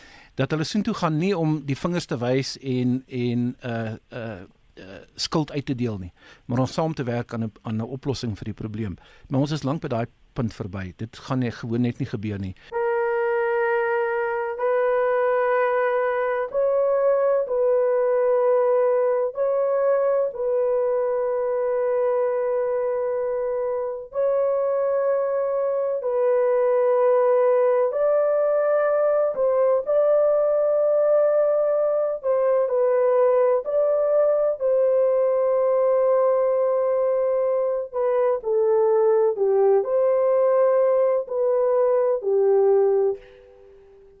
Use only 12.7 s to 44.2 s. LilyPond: \new Staff \with { instrumentName = "horn" } { \time 4/4 \tempo 4 = 63 ais'2 b'2 | cis''4 b'2 cis''4 | b'1 | cis''2 b'2 |
d''4. c''8 d''2~ | d''8 c''8 b'4 d''4 c''4~ | c''2~ c''8 b'8 a'4 | g'8 c''4. b'4 g'4 | }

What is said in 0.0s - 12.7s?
Dat hulle soontoe gaan nie om die vingers te wys en en 'n uh, 'n uh, uh, skuld uit te deel nie, maar om saam te werk aan 'n aan 'n oplossing vir die probleem. Maar ons is lank by daai punt verby. Dit gaan nie gewoon net nie gebeur nie.